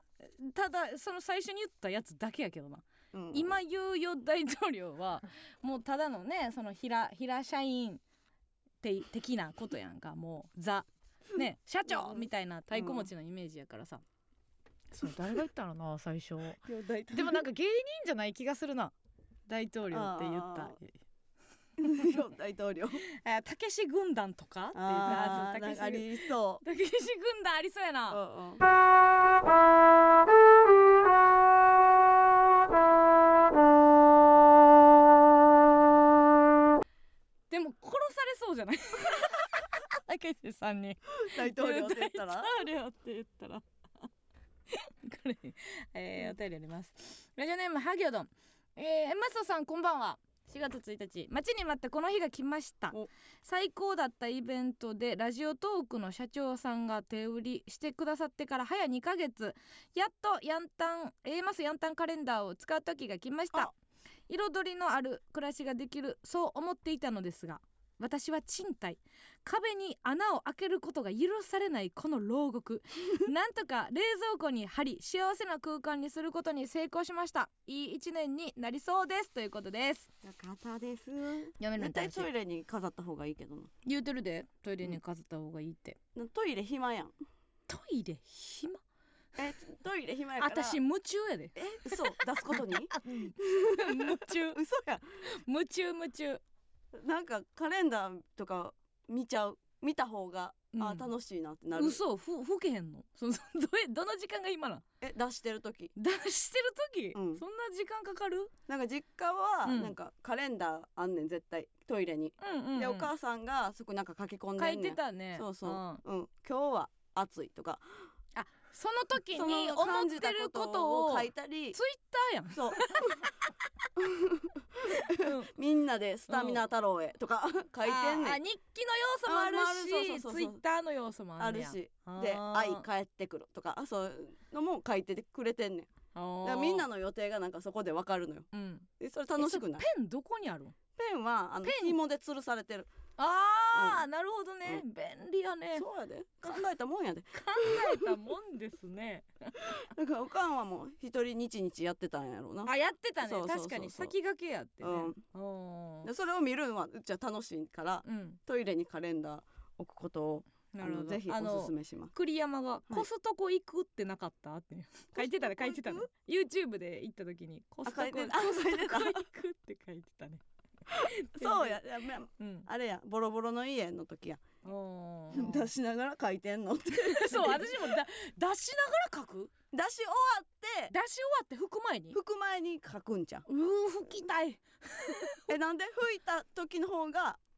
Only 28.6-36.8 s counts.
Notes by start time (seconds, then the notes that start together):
28.60 F#4
29.46 E4
30.27 A4
30.65 G4
31.04 F#4
32.71 E4
33.52 D4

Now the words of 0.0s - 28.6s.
ただその最初に言ったやつだけやけどな、うんうん。今言うよ大統領はもうただのねその平平社員て的なことやんか。もうザね社長みたいな太鼓持ちのイメージやからさ、そう誰が言ったのな最初。でもなんか芸人じゃない気がするな。大統領って言った。大統領。あたけし軍団とかって言ったたけし。ありそたけし軍団ありそうやうな、うんうん。